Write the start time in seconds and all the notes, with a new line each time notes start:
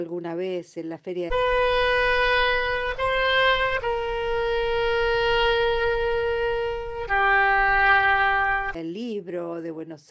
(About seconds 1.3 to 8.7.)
1.30 B4
2.97 C5
3.82 A#4
7.08 G4